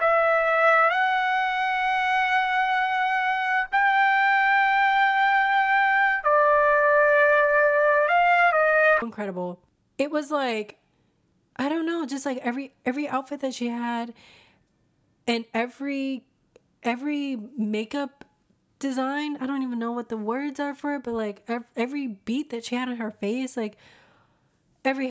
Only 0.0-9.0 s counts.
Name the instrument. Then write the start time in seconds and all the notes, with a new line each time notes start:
trumpet
0.00 E5
0.90 F#5
3.71 G5
6.23 D5
8.08 F5
8.52 D#5